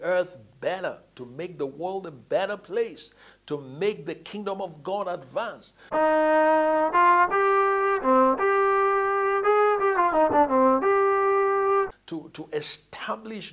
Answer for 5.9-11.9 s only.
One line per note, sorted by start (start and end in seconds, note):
5.92 6.92 D#4
6.92 7.28 F4
7.30 8.01 G4
8.02 8.37 C4
8.38 9.43 G4
9.43 9.79 G#4
9.79 9.96 G4
9.96 10.13 F4
10.13 10.30 D#4
10.32 10.48 D4
10.48 10.81 C4
10.81 11.87 G4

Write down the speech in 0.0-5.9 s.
earth better, to make the world a better place, to make the kingdom of God advance,